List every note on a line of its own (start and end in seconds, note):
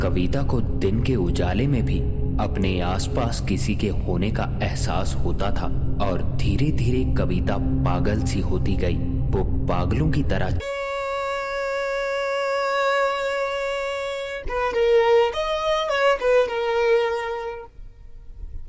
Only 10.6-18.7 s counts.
10.60 14.42 C#5
14.48 14.73 B4
14.73 15.32 A#4
15.33 15.89 D#5
15.89 16.18 C#5
16.20 16.47 B4
16.47 17.65 A#4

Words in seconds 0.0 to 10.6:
कविता को दिन के उजाले में भी अपने आसपास किसी के होने का एहसास होता था और धीरे धीरे कविता पागल सी होती गई। वो पागलों की तरह